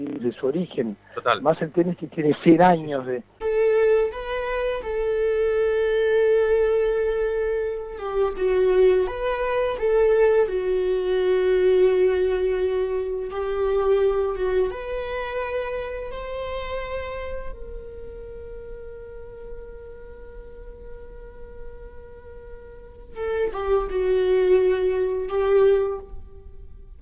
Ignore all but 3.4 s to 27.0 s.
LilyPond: \new Staff \with { instrumentName = "viola" } { \time 4/4 \tempo 4 = 85 a'4 b'4 a'2~ | a'2~ a'8 g'8 fis'4 | b'4 a'4 fis'2~ | fis'2 g'4. fis'8 |
b'2 c''2 | ais'1~ | ais'1 | a'8 g'8 fis'2 g'4 | }